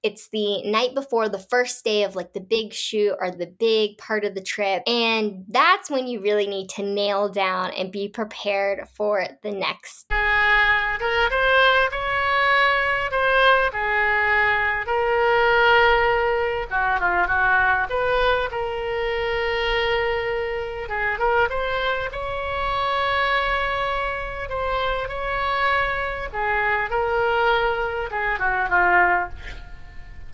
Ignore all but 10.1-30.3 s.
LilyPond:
\new Staff \with { instrumentName = "oboe" } { \time 4/4 \tempo 4 = 100 gis'4. ais'8 c''4 cis''4~ | cis''4 c''4 gis'2 | ais'2. fis'8 f'8 | fis'4 b'4 ais'2~ |
ais'2 gis'8 ais'8 c''4 | cis''1 | c''4 cis''2 gis'4 | ais'2 gis'8 fis'8 f'4 | }